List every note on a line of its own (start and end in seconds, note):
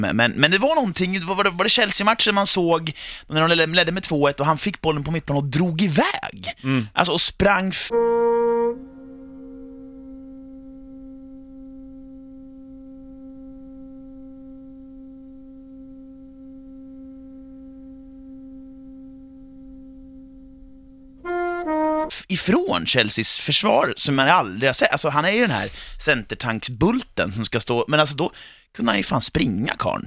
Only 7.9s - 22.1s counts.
7.90 8.72 A#3
8.72 21.22 C4
21.24 21.65 F4
21.65 22.07 D#4